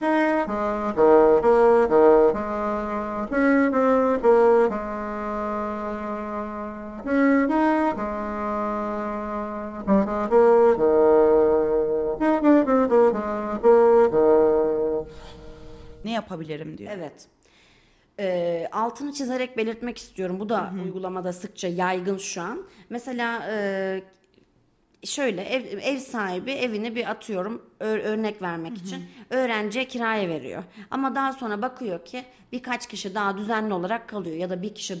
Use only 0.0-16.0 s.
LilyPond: \new Staff \with { instrumentName = "bassoon" } { \time 4/4 \tempo 4 = 128 dis'4 gis4 dis4 ais4 | dis4 gis2 cis'4 | c'4 ais4 gis2~ | gis2. cis'4 |
dis'4 gis2.~ | gis4 g8 gis8 ais4 dis4~ | dis2 dis'8 d'8 c'8 ais8 | gis4 ais4 dis2 | }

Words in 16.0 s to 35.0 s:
Ne yapabilirim diyor. Evet. E, altını çizerek belirtmek istiyorum. Bu da uygulamada sıkça yaygın şu an. Mesela e, şöyle ev, ev sahibi evini bir atıyorum ör- örnek vermek için öğrenciye kiraya veriyor. Ama daha sonra bakıyor ki birkaç kişi daha düzenli olarak kalıyor ya da bir kişi